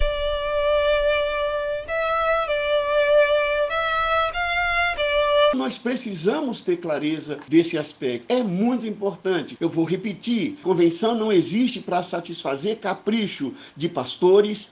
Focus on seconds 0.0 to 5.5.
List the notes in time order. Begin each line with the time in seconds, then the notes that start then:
0.00 D5
1.88 E5
2.47 D5
3.69 E5
4.33 F5
4.97 D5